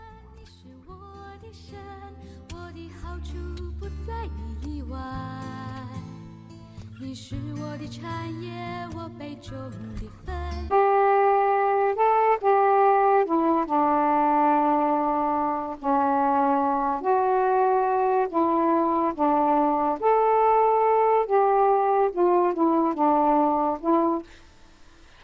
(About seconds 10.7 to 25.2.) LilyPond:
\new Staff \with { instrumentName = "saxophone" } { \time 4/4 \tempo 4 = 142 g'2. a'4 | g'2 e'4 d'4~ | d'1 | cis'2. fis'4~ |
fis'2 e'2 | d'2 a'2~ | a'4 g'2 f'4 | e'4 d'2 e'4 | }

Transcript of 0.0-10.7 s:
你是我的神，我的好处不在你以外。你是我的产业，我杯中的分，